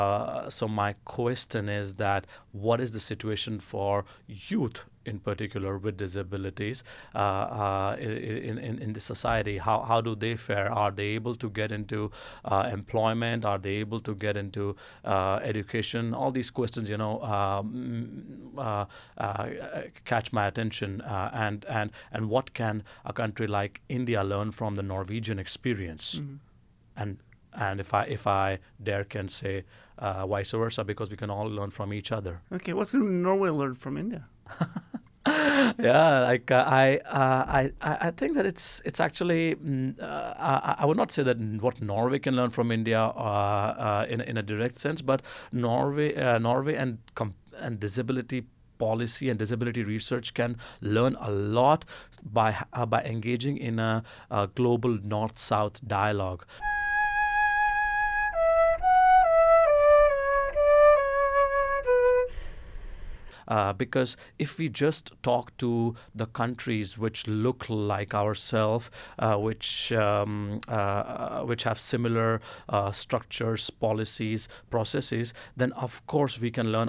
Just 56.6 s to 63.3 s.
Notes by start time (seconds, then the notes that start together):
56.60 G#5
58.33 E5
58.80 F#5
59.23 E5
59.66 D5
60.08 C#5
60.54 D5
60.96 C#5
61.84 B4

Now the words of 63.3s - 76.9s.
Uh, because if we just talk to the countries which look like ourselves, uh, which um, uh, which have similar uh, structures, policies, processes, then of course we can learn